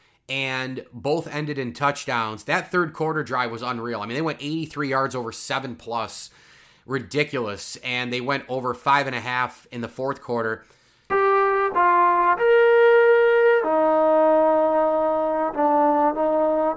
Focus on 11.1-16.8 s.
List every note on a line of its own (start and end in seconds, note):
11.10 11.71 G4
11.74 12.37 F4
12.37 13.63 A#4
13.63 15.53 D#4
15.53 16.14 D4
16.14 16.76 D#4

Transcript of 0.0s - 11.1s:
and both ended in touchdowns. That third quarter drive was unreal. I mean, they went 83 yards over seven plus. Ridiculous. And they went over five and a half in the fourth quarter,